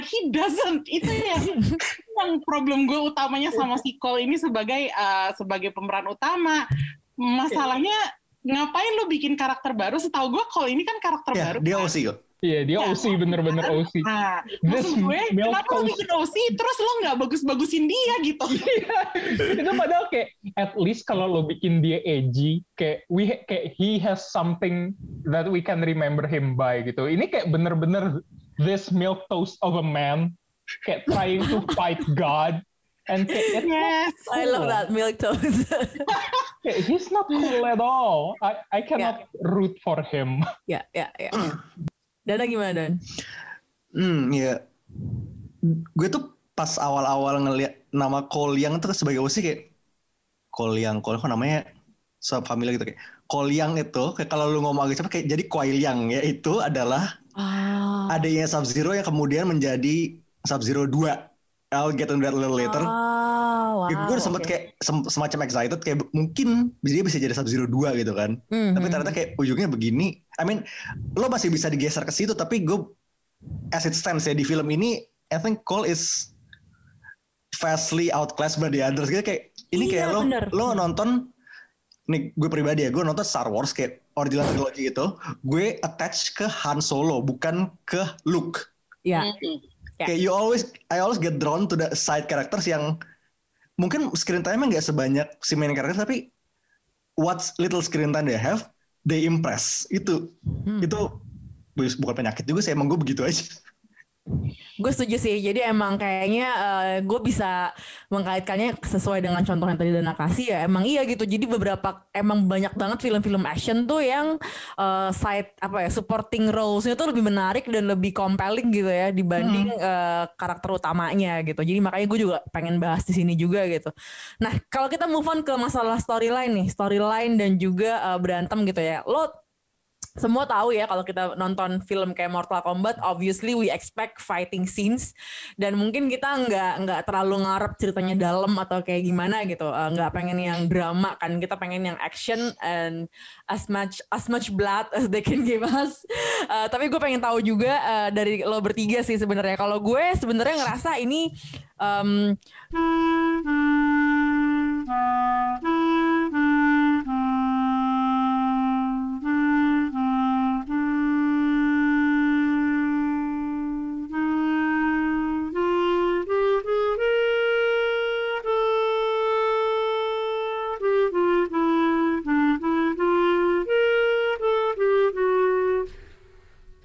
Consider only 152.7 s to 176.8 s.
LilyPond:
\new Staff \with { instrumentName = "clarinet" } { \time 4/4 \tempo 4 = 83 e'4 d'2 b4 | e'4 d'4 c'2~ | c'4 d'4 c'4 d'4~ | d'2.~ d'8. dis'16~ |
dis'4.~ dis'16 f'4 g'8 gis'8 ais'16~ | ais'4.~ ais'16 a'2~ a'16~ | a'4 g'8 f'8 e'4 d'8 e'8 | f'4 ais'4 a'8 g'8 fis'4 | }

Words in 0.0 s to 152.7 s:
he doesn't itu yang yang problem gue utamanya sama si Cole ini sebagai uh, sebagai pemeran utama masalahnya ngapain lu bikin karakter baru setahu gue Cole ini kan karakter Ya, baru dia kan? OC. Iya dia Ya. OC bener-bener OC. Nah, This maksud gue, milk kenapa lo bikin OC terus lo nggak bagus-bagusin dia gitu? itu padahal kayak at least kalau lo bikin dia edgy kayak we kayak he has something that we can remember him by gitu ini kayak bener-bener this milk toast of a man kayak trying to fight God and kayak it's not Yes. I love that milk toast. kayak, he's not cool at all I I cannot root for him ya, ya, ya. Dana gimana Dan? Hmm, ya. Gue tuh pas awal-awal ngeliat nama Young tuh sebagai OC kayak Young, Cole kok namanya familiar gitu kayak Young itu kayak kalau lu ngomong agak cepet kayak jadi Kuai Liang ya itu adalah Ah. adanya Sub Zero yang kemudian menjadi Sub Zero 2. I'll get into that a little later. Ah, wow. Ya, gue sempet oke. kayak sem- semacam excited kayak mungkin dia bisa jadi Sub Zero 2 gitu kan. Mhm. Tapi ternyata kayak ujungnya begini. I mean, lo masih bisa digeser ke situ tapi gue as it stands ya di film ini I think Cole is vastly outclassed by the others gitu kayak ini Iya, kayak lo bener. lo nonton nih gue pribadi ya gue nonton Star Wars kayak original trilogy itu gue attach ke Han Solo bukan ke Luke Ya. Mm-mm. Ya. kayak you always I always get drawn to the side characters yang mungkin screen time nggak sebanyak si main character tapi what little screen time they have they impress itu Hmm. itu bukan penyakit juga sih emang gue begitu aja Gue setuju sih. Jadi emang kayaknya gue bisa mengkaitkannya sesuai dengan contoh yang tadi Dana kasih ya. Emang iya gitu. Jadi beberapa emang banyak banget film-film action tuh yang eh, side apa ya supporting roles-nya tuh lebih menarik dan lebih compelling gitu ya dibanding eh, karakter utamanya gitu. Jadi makanya gue juga pengen bahas di sini juga gitu. Nah kalau kita move on ke masalah storyline nih, storyline dan juga eh, berantem gitu ya. Lo semua tahu ya kalau kita nonton film kayak Mortal Kombat, obviously we expect fighting scenes dan mungkin kita nggak nggak terlalu ngarep ceritanya dalam atau kayak gimana gitu, Eh, nggak pengen yang drama kan, kita pengen yang action and as much as much blood as they can give us. Eh, tapi gue pengen tahu juga eh, dari lo bertiga sih sebenarnya. Kalau gue sebenarnya ngerasa ini em,